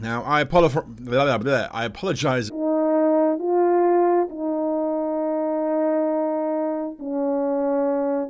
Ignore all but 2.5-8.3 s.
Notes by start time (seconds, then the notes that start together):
2.50 D#4
3.38 F4
4.29 D#4
6.99 C#4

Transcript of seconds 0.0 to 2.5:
Now, I, apolo- I apologize